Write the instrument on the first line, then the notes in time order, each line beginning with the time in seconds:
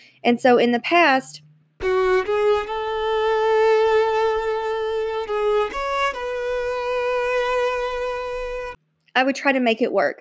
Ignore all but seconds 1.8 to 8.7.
violin
1.82 F#4
2.25 G#4
2.67 A4
5.26 G#4
5.72 C#5
6.13 B4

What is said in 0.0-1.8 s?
And so in the past,